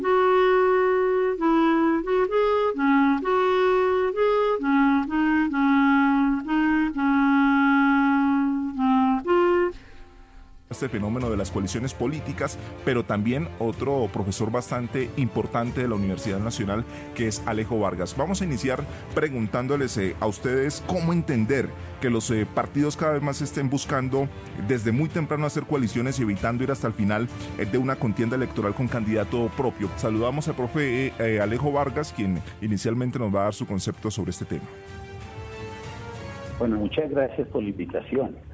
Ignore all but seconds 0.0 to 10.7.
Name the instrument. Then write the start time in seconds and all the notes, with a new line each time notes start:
clarinet
0.00 F#4
1.37 E4
2.03 F#4
2.28 G#4
2.74 C#4
3.21 F#4
4.12 G#4
4.59 C#4
5.07 D#4
5.49 C#4
6.44 D#4
6.94 C#4
8.74 C4
9.24 F4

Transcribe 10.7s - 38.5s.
este fenómeno de las coaliciones políticas, pero también otro profesor bastante importante de la Universidad Nacional, que es Alejo Vargas. Vamos a iniciar preguntándoles eh, a ustedes cómo entender que los eh, partidos cada vez más estén buscando desde muy temprano hacer coaliciones y evitando ir hasta el final de una contienda electoral con candidato propio. Saludamos al profe Alejo Vargas, quien inicialmente nos va a dar su concepto sobre este tema. Bueno, muchas gracias por la invitación.